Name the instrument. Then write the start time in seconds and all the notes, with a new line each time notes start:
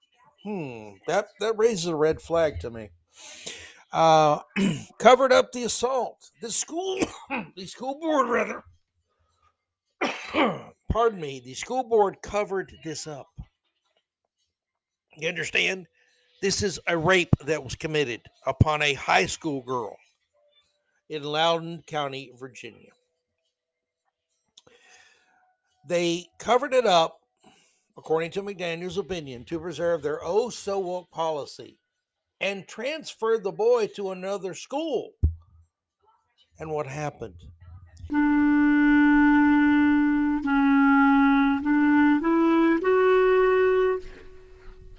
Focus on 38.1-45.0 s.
clarinet
38.10 D4
40.43 C#4
41.61 D4
42.20 E4
42.81 F#4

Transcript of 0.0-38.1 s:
Hmm, that that raises a red flag to me. Uh, covered up the assault. The school, the school board rather. pardon me, the school board covered this up. You understand? This is a rape that was committed upon a high school girl in Loudoun County, Virginia. They covered it up, according to McDaniel's opinion, to preserve their oh so woke policy and transferred the boy to another school. And what happened?